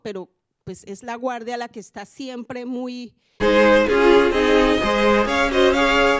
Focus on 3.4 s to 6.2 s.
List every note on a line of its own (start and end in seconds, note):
3.40 3.86 G#3
3.40 3.88 D#4
3.40 3.86 G#4
3.40 3.87 C5
3.87 4.30 C#4
3.87 4.33 F4
3.87 4.32 F4
3.87 4.31 G#4
4.30 4.77 C4
4.30 4.80 D#4
4.30 4.78 G#4
4.30 5.25 D#5
4.80 5.25 G#3
4.80 5.50 G#4
4.80 5.26 C5
5.25 6.19 C#4
5.25 5.50 C#5
5.25 5.51 F5
5.51 5.74 F#4
5.51 5.74 C5
5.51 5.73 D#5
5.73 6.19 G#4
5.73 6.19 C#5
5.73 6.19 F5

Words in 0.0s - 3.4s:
Pero pues es la guardia la que está siempre muy,